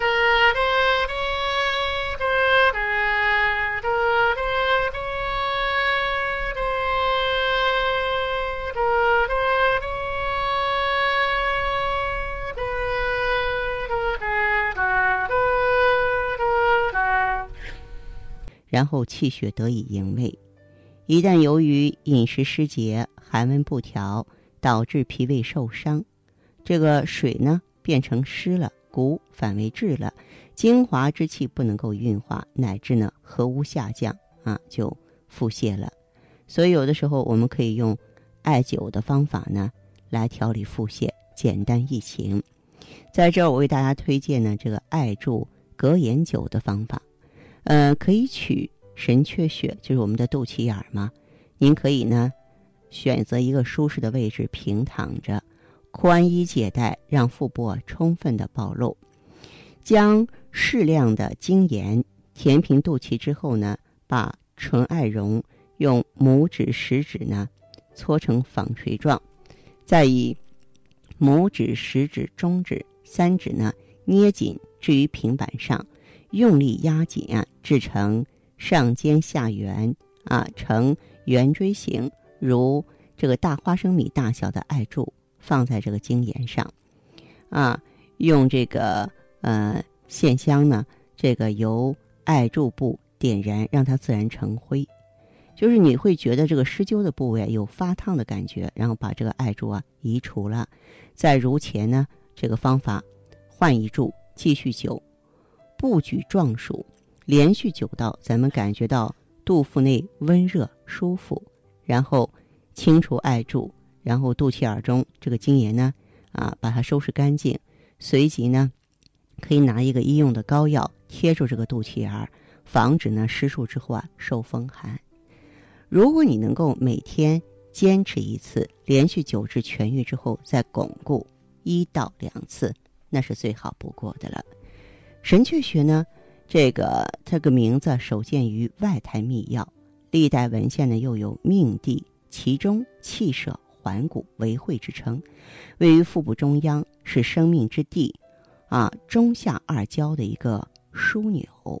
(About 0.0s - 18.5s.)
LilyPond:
\new Staff \with { instrumentName = "oboe" } { \time 4/4 \tempo 4 = 110 ais'4 c''4 cis''2 | c''4 gis'2 ais'4 | c''4 cis''2. | c''1 |
ais'4 c''4 cis''2~ | cis''2. b'4~ | b'4. ais'8 gis'4 fis'4 | b'2 ais'4 fis'4 | }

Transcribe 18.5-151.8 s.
然后气血得以营卫。一旦由于饮食失节、寒温不调，导致脾胃受伤，这个水呢变成湿了。骨反为滞了，精华之气不能够运化，乃至呢和污下降啊，就腹泻了。所以有的时候我们可以用艾灸的方法呢来调理腹泻，简单易行。在这儿我为大家推荐呢这个艾柱隔眼灸的方法，呃，可以取神阙穴，就是我们的肚脐眼儿嘛。您可以呢选择一个舒适的位置平躺着。宽衣解带，让腹部充分的暴露。将适量的精盐填平肚脐之后呢，把纯艾绒用拇指、食指呢搓成纺锤状，再以拇指、食指、中指三指呢捏紧置于平板上，用力压紧啊，制成上尖下圆啊，呈圆锥形，如这个大花生米大小的艾柱。放在这个精盐上，啊，用这个呃线香呢，这个由艾柱部点燃，让它自然成灰。就是你会觉得这个施灸的部位有发烫的感觉，然后把这个艾柱啊移除了，再如前呢这个方法换一柱继续灸，不举壮数，连续灸到咱们感觉到肚腹内温热舒服，然后清除艾柱。然后肚脐眼中这个精盐呢，啊，把它收拾干净，随即呢，可以拿一个医用的膏药贴住这个肚脐眼儿，防止呢湿数之后啊受风寒。如果你能够每天坚持一次，连续九至痊愈之后再巩固一到两次，那是最好不过的了。神阙穴呢，这个这个名字首见于外台秘药，历代文献呢又有命地，其中气舍。环骨为会之称，位于腹部中央，是生命之地，啊，中下二交的一个枢纽。